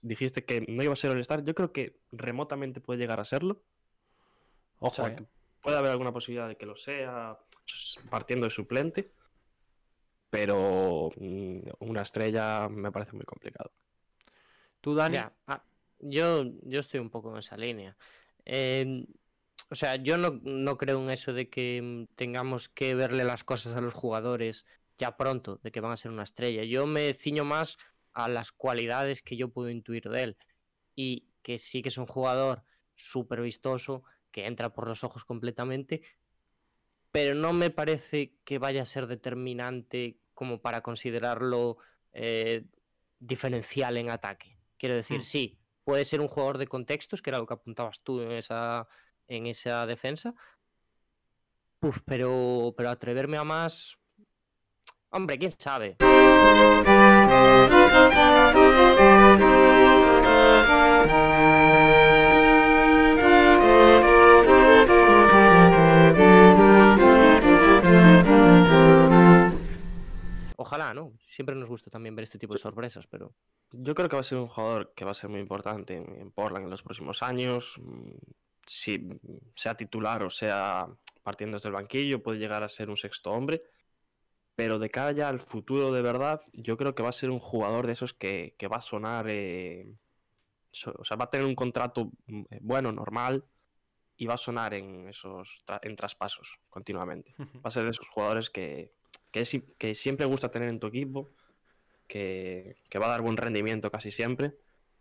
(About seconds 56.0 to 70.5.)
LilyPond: <<
  \new Staff \with { instrumentName = "oboe" } { \time 4/4 \tempo 4 = 142 c''2 d''4 dis''4 | f''4 g''8 f''8 dis''4 d''4 | c''2 f''2 | g''1~ |
g''4 f''4 dis''4 d''4 | c''4 d''2 c''4 | d''4 ais'4 c''4 d''4 | c''4 ais'2 a'4 | }
  \new Staff \with { instrumentName = "violin" } { \time 4/4 g'4 c''4 b'4 c''4 | b'8 c''8 d''4 g'8 c''4 b'8 | g'2 c''4 ais'4~ | ais'1~ |
ais'2 c''4 ais'4 | g'8 a'8 ais'2. | a'4 g'4 f'8 dis'8 d'8 e'8 | f'8 dis'8 d'4 g'4 f'4 | }
  \new Staff \with { instrumentName = "saxophone" } { \time 4/4 dis'2 g'2 | f'8 dis'8 d'4 dis'8 f'8 g'4 | dis'2. d'4 | dis'1~ |
dis'4 f'2. | dis'4 f'4 g'2 | d'2 c'4 f8 g8 | a4 ais4 c'2 | }
  \new Staff \with { instrumentName = "cello" } { \time 4/4 c'4 gis4 g4 c4 | d'8 c'8 b4 c'4 g4 | c'4. ais8 a4 ais4 | dis2. dis'4~ |
dis'4 d'4 a4 ais4 | c'4 ais8 gis8 g8 f8 e4 | fis4 g4 a4 ais4 | f4 g8 f8 e4 f4 | }
>>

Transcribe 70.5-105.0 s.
Ojalá, ¿no? Siempre nos gusta también ver este tipo de sorpresas, pero. Yo creo que va a ser un jugador que va a ser muy importante en, en Portland en los próximos años. Si sea titular o sea partiendo desde el banquillo, puede llegar a ser un sexto hombre. Pero de cara ya al futuro de verdad, yo creo que va a ser un jugador de esos que, que va a sonar. eh, so- o sea, va a tener un contrato mm, eh, bueno, normal, y va a sonar en esos tra- en traspasos continuamente. Va a ser de esos jugadores que, que, es- que siempre gusta tener en tu equipo que, que va a dar buen rendimiento casi siempre,